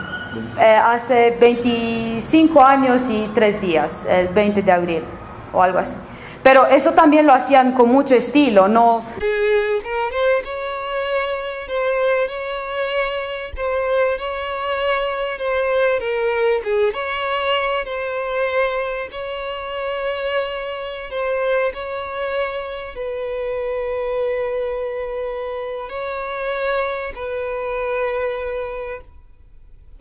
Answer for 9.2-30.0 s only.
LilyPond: \new Staff \with { instrumentName = "violin" } { \time 4/4 \tempo 4 = 97 gis'4 ais'8 c''8 cis''2 | c''4 cis''2 c''4 | cis''2 c''4 ais'4 | gis'8 cis''4. c''2 |
cis''2.~ cis''16 c''8.~ | c''16 cis''2 b'4.~ b'16~ | b'2. cis''4~ | cis''4 b'2. | }